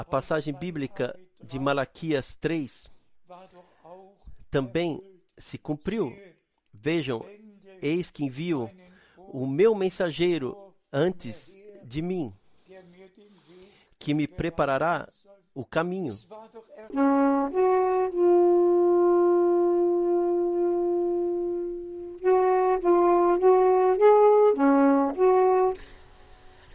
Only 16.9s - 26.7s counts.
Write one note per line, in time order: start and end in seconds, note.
16.90 17.49 C#4
17.50 18.09 F#4
18.09 22.20 F4
22.20 22.79 F#4
22.79 23.38 F4
23.38 23.96 F#4
23.96 24.53 G#4
24.53 25.12 C#4
25.15 25.73 F#4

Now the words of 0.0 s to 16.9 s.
passagem bíblica de Malaquias 3 também se cumpriu. Vejam, eis que envio o meu mensageiro antes de mim, que me preparará o caminho.